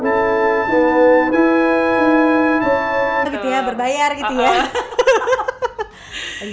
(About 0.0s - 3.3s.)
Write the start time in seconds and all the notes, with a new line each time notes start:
0.00 C#4 E4 A4 A5
0.67 B3 D#4 B4
1.32 E4 G#5
1.96 D#4
2.60 C#4 C#5 A5